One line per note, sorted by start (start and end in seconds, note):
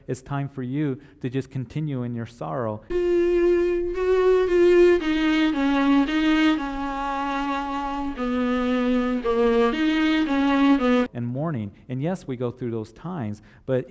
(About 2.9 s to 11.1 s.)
2.90 3.94 F4
3.95 4.47 F#4
4.47 5.00 F4
5.00 5.53 D#4
5.53 6.05 C#4
6.07 6.57 D#4
6.57 8.15 C#4
8.17 9.22 B3
9.23 9.73 A#3
9.73 10.25 D#4
10.26 10.79 C#4
10.79 11.05 B3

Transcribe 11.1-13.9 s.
and mourning. And yes, we go through those times, but